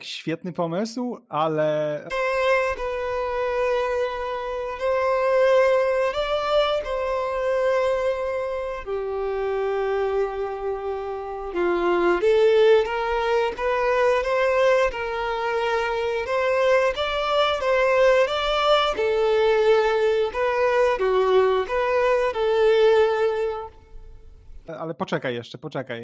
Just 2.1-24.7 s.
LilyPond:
\new Staff \with { instrumentName = "violin" } { \time 4/4 \tempo 4 = 89 c''4 b'2. | c''2 d''4 c''4~ | c''2 g'2~ | g'2 f'4 a'4 |
ais'4 b'4 c''4 ais'4~ | ais'4 c''4 d''4 c''4 | d''4 a'2 b'4 | fis'4 b'4 a'2 | }